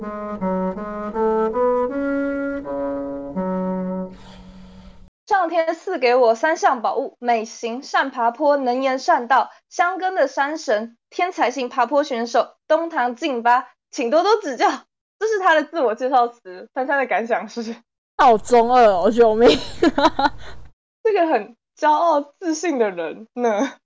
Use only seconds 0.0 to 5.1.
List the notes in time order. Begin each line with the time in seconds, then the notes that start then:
0.00 G#3
0.39 F#3
0.74 G#3
1.12 A3
1.52 B3
1.88 C#4
2.63 C#3
3.34 F#3